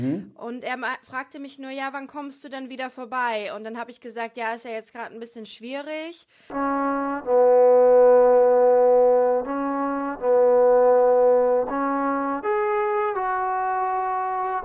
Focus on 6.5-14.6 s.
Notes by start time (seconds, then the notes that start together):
6.50 C#4
7.23 B3
9.44 C#4
10.18 B3
11.69 C#4
12.43 G#4
13.15 F#4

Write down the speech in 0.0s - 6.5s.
Und er fragte mich nur, ja, wann kommst du denn wieder vorbei? Und dann habe ich gesagt, ja, ist ja jetzt gerade ein bisschen schwierig.